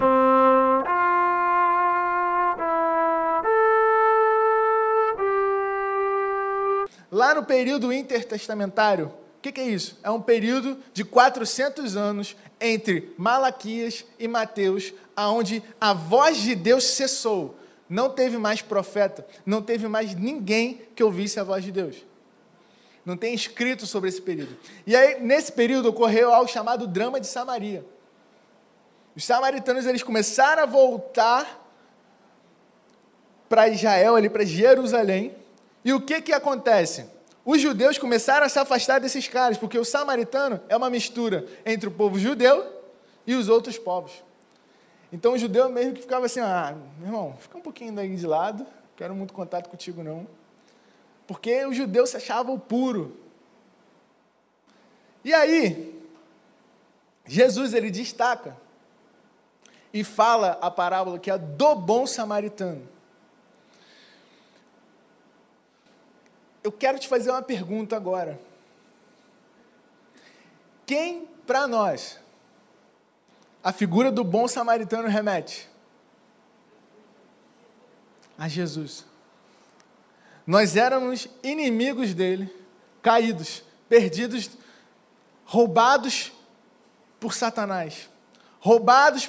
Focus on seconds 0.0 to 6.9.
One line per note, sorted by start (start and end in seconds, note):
0.00 0.85 C4
0.85 2.57 F4
2.58 3.43 E4
3.43 5.14 A4
5.17 6.86 G4